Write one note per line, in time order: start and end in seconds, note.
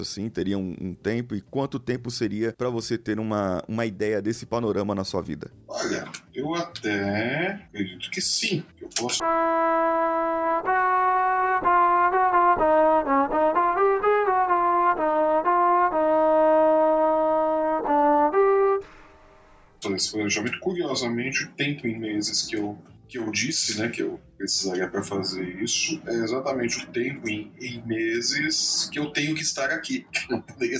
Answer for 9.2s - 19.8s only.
9.20 10.64 E4
10.66 11.62 F#4
11.64 12.11 F4
12.11 12.33 F#4
12.33 12.57 F4
12.58 13.05 D#4
13.05 13.29 C#4
13.31 13.54 D#4
13.54 13.76 F4
13.76 14.00 G4
14.02 14.26 G#4
14.26 14.48 F#4
14.48 14.96 F4
14.96 15.44 D#4
15.44 15.91 F4
15.91 17.83 D#4
17.86 18.32 D4
18.32 18.80 G4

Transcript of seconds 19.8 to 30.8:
fazer esse planejamento. Curiosamente, o tempo em meses que eu que eu disse, né, que eu precisaria para fazer isso, é exatamente o tempo em, em, meses que eu tenho que estar aqui, que eu não poderia